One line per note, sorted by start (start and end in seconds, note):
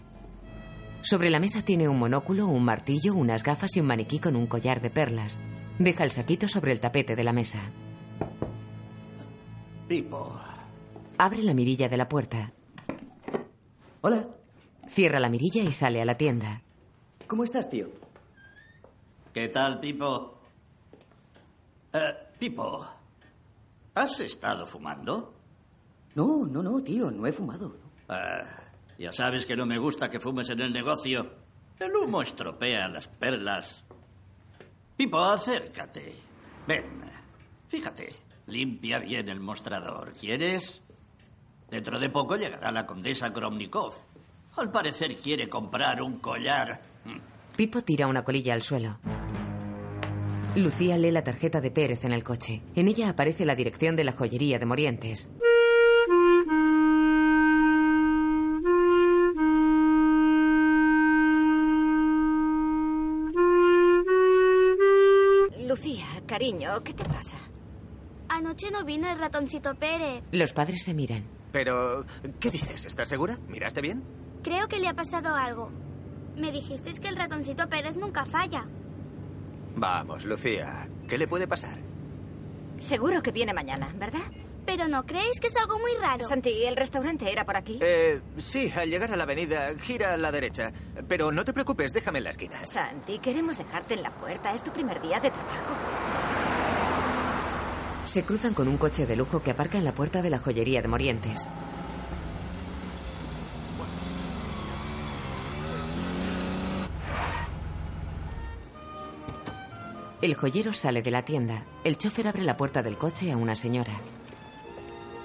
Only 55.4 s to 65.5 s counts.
55.40 56.07 A#4
56.07 56.43 F4
56.45 58.61 D#4
58.61 59.33 F4
59.33 63.31 D#4
63.33 64.04 F4
64.04 64.76 F#4
64.76 65.48 G4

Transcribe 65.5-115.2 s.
Lucía, cariño, ¿qué te pasa? Anoche no vino el ratoncito Pérez. Los padres se miran. Pero, ¿qué dices? ¿Estás segura? ¿Miraste bien? Creo que le ha pasado algo. Me dijisteis que el ratoncito Pérez nunca falla. Vamos, Lucía. ¿Qué le puede pasar? Seguro que viene mañana, ¿verdad? Pero ¿no creéis que es algo muy raro? Santi, ¿el restaurante era por aquí? Eh, sí, al llegar a la avenida, gira a la derecha. Pero no te preocupes, déjame en la esquina. Santi, queremos dejarte en la puerta. Es tu primer día de trabajo. Se cruzan con un coche de lujo que aparca en la puerta de la joyería de Morientes. El joyero sale de la tienda. El chofer abre la puerta del coche a una señora.